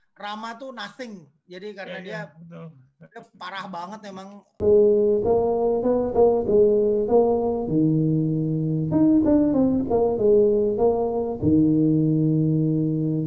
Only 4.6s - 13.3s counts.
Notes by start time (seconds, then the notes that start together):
4.60 G#3
5.24 A#3
5.82 B3
6.14 A#3
6.47 G#3
7.07 A#3
7.67 D#3
8.91 D#4
9.24 D4
9.53 C4
9.90 A#3
10.18 G#3
10.77 A#3
11.42 D#3